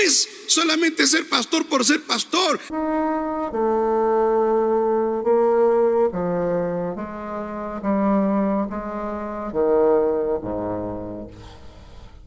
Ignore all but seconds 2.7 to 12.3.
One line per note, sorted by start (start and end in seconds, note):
2.70 3.51 D#4
3.51 5.23 A3
5.23 6.09 A#3
6.12 6.95 F3
6.95 7.81 G#3
7.82 8.67 G3
8.69 9.52 G#3
9.52 10.38 D#3
10.41 11.27 G#2